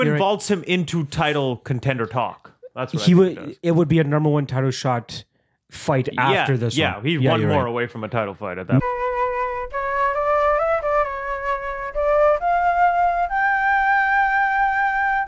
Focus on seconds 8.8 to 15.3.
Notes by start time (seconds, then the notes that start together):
8.80 B4
9.72 C#5
10.14 D5
10.58 E5
10.82 D5
11.04 C#5
11.94 D5
12.39 F5
13.29 G5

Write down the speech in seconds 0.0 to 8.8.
win You're right. vaults him into title contender talk. That's what he I think it would. does. It would be a number one title shot fight after yeah, this yeah, one. he's one you're more right. away from a title fight at that point.